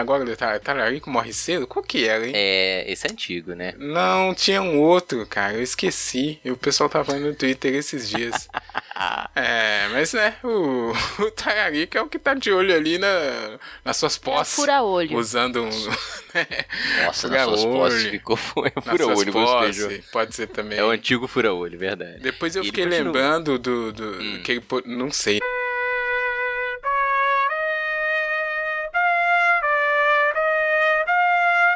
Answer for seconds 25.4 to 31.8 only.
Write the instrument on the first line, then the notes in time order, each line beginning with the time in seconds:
trumpet
25.40 B4
26.83 C#5
27.49 D#5
28.93 F5
29.62 D5
30.34 D#5
31.06 F5